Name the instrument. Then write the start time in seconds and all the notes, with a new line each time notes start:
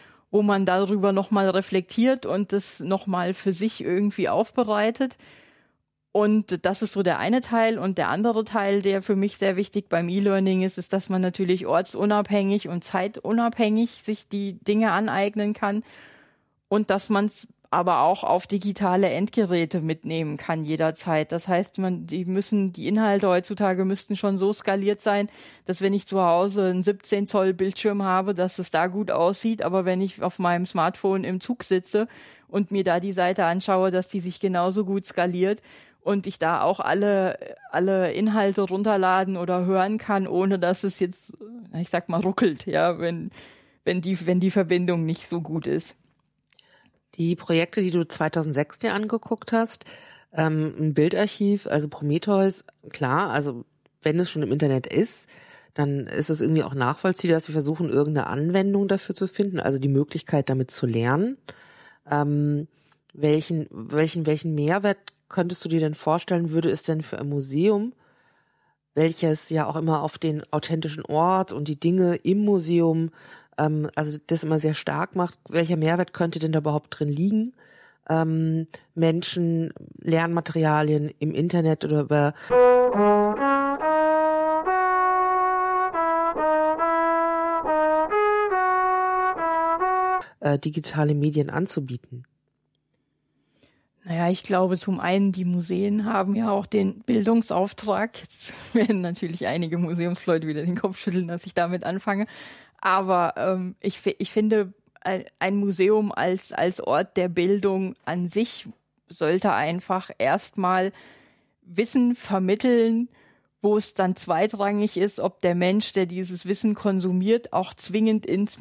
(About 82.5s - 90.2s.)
trombone
82.50 B3
82.93 G#3
83.37 C#4
83.80 D#4
84.65 F#4
85.93 E4
86.37 D#4
86.78 E4
87.66 D#4
88.10 G#4
88.50 F#4
89.36 E4
89.79 F#4